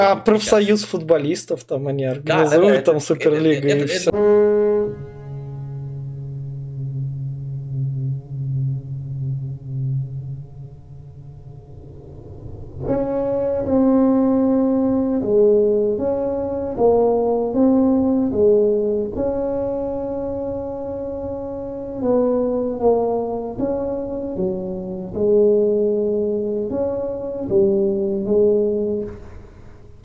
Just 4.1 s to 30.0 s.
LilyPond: \new Staff \with { instrumentName = "tuba" } { \time 4/4 \tempo 4 = 77 gis4 cis2.~ | cis1~ | cis2.~ cis16 cis'8.~ | cis'16 c'2 gis4 cis'8.~ |
cis'16 ais4 c'4 gis4 cis'8.~ | cis'2. b4 | ais4 cis'4 fis4 gis4~ | gis4 cis'4 g4 gis4 | }